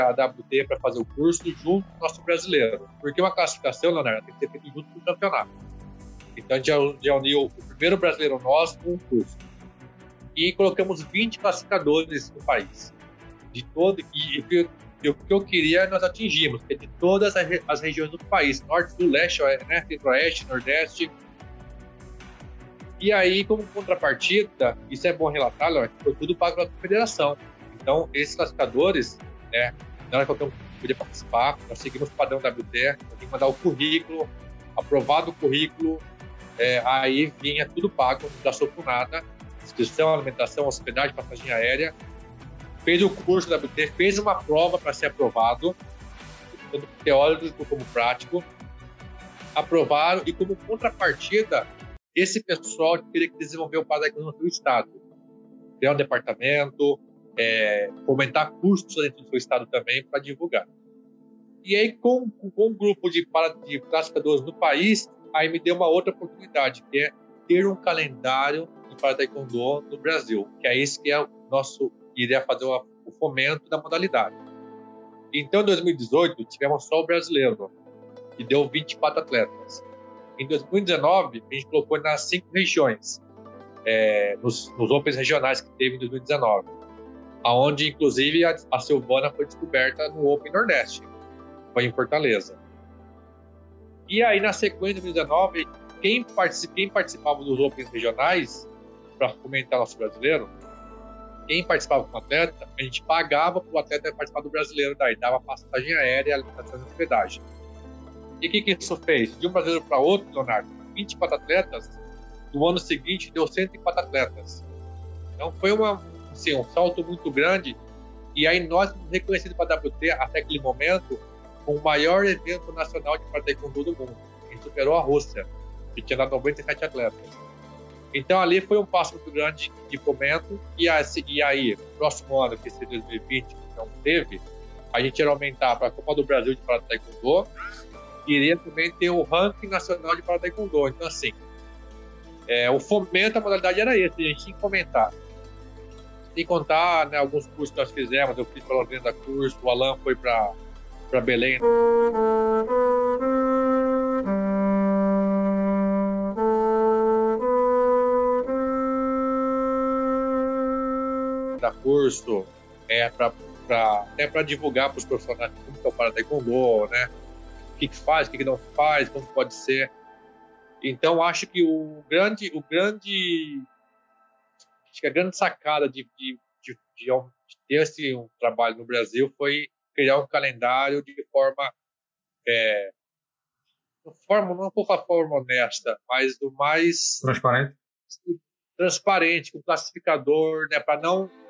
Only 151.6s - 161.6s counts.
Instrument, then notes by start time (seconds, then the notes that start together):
bassoon
151.60 A#3
152.11 A3
152.66 B3
153.18 C4
154.24 G3
156.35 A3
157.38 B3
158.44 C4